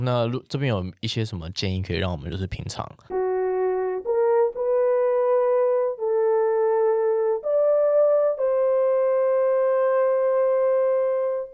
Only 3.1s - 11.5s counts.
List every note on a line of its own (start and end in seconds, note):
3.10 4.04 F#4
4.05 4.53 A#4
4.55 5.98 B4
5.98 7.42 A4
7.43 8.38 D5
8.38 11.50 C5